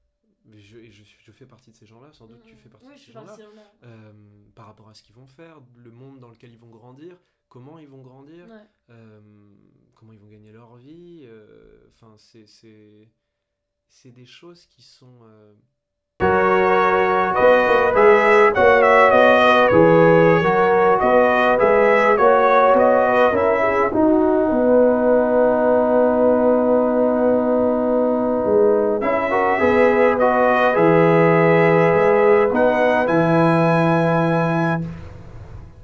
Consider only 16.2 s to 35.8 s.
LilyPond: <<
  \new Staff \with { instrumentName = "trumpet" } { \time 4/4 \tempo 4 = 103 cis''2 dis''4 e''4 | fis''8 e''8 dis''4 cis''2~ | cis''16 dis''4 e''4 cis''4 dis''8.~ | dis''16 e''4 fis''2~ fis''8.~ |
fis''1~ | fis''2 e''2 | dis''4 e''2. | fis''4 gis''2. | }
  \new Staff \with { instrumentName = "horn" } { \time 4/4 ais'2 b'2 | cis''4. b'4.~ b'16 ais'8.~ | ais'16 b'2 cis''4. b'16~ | b'16 ais'8 gis'8 fis'4 b'4.~ b'16~ |
b'1~ | b'2~ b'8 ais'8 b'4~ | b'1~ | b'1 | }
  \new Staff \with { instrumentName = "trombone" } { \time 4/4 fis'2. gis'4 | fis'2 gis'4~ gis'16 fis'8.~ | fis'4~ fis'16 gis'4 fis'4.~ fis'16~ | fis'16 e'4 dis'2~ dis'8.~ |
dis'1~ | dis'2 e'8 fis'8 gis'4 | fis'4 gis'2. | dis'4 e'2. | }
  \new Staff \with { instrumentName = "tuba" } { \time 4/4 fis2 b8 ais8 gis4 | ais4 b4 e4~ e16 fis8.~ | fis16 b4 gis4 ais4 b8.~ | b16 cis'4 dis'4 b4.~ b16~ |
b1~ | b4 gis4 cis'4 b4~ | b4 e2 gis4 | b4 e2. | }
>>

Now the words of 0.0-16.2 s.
Je, et je, je fais partie de ces gens-là, sans doute tu fais partie de ces gens-là, euh, par rapport à ce qu'ils vont faire, le monde dans lequel ils vont grandir, comment ils vont grandir, euh, comment ils vont gagner leur vie. Euh, enfin, c'est des choses qui sont